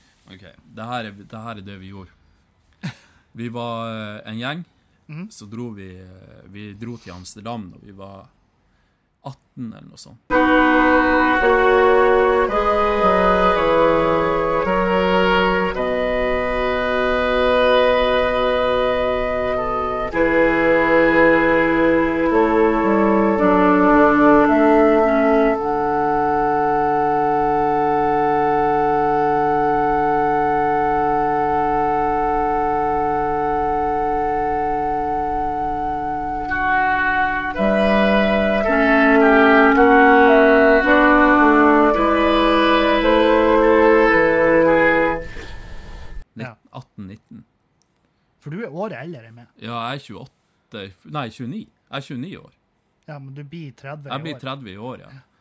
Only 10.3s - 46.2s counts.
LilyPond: <<
  \new Staff \with { instrumentName = "flute" } { \time 4/4 \tempo 4 = 55 b'4 cis''4 dis''4 cis''4~ | cis''4 dis''2.~ | dis''4 b'2 cis''4 | d''4 e''4 fis''2~ |
fis''1~ | fis''1~ | fis''4 e''2 fis''8 e''8 | d''2 c''4 b'4 | }
  \new Staff \with { instrumentName = "oboe" } { \time 4/4 fis'2 b'2 | ais'4 b'2.~ | b'8 a'8 gis'2 a'4~ | a'1~ |
a'1~ | a'1 | fis'4 b'4 a'8 g'8 fis'4~ | fis'4 b'4. a'4 gis'8 | }
  \new Staff \with { instrumentName = "clarinet" } { \time 4/4 dis'4 fis'4 gis'2 | fis'1~ | fis'4 e'2. | d'4. cis'8 d'2~ |
d'1~ | d'1~ | d'2 cis'2 | d'4 e'2. | }
  \new Staff \with { instrumentName = "bassoon" } { \time 4/4 b4 ais4 gis8 fis8 e4 | fis4 b,2.~ | b,4 e2 a8 g8 | fis8 d8 a4 d2~ |
d1~ | d1~ | d4 g4 a4 ais4 | b8 a8 gis4 a4 e4 | }
>>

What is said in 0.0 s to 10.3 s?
Ok, det her er det, her er det vi gjorde. Vi var eh, en gjeng, mm. så dro vi eh, Vi dro til Amsterdam da vi var 18 eller noe sånt.